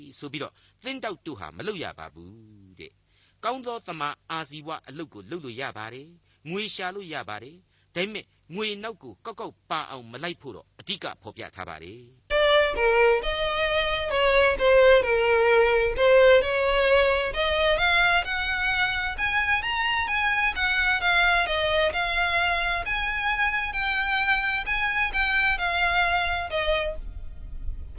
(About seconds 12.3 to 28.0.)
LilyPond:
\new Staff \with { instrumentName = "violin" } { \time 4/4 \tempo 4 = 131 d''4 ais'4 dis''2 | cis''4 c''4 ais'2 | c''4 cis''2 dis''4 | f''4 fis''2 gis''4 |
ais''4 gis''4 fis''4 f''4 | dis''4 f''2 gis''4~ | gis''4 g''2 gis''4 | g''4 f''2 dis''4 | }